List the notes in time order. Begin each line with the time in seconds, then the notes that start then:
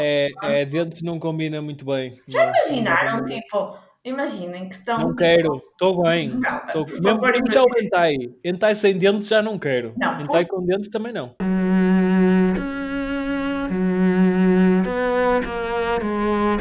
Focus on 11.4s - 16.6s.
11.40 F#3
12.57 C#4
13.69 F#3
14.84 B3
15.44 A#3
16.01 G#3